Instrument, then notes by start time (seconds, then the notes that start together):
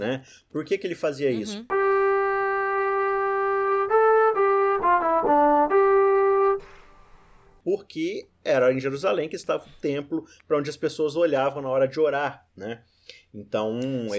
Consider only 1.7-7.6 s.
trombone
1.70 G4
3.89 A4
4.35 G4
4.82 F4
5.01 E4
5.26 D4
5.70 G4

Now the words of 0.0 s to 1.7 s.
Né? Por que, que ele fazia Uhum. isso?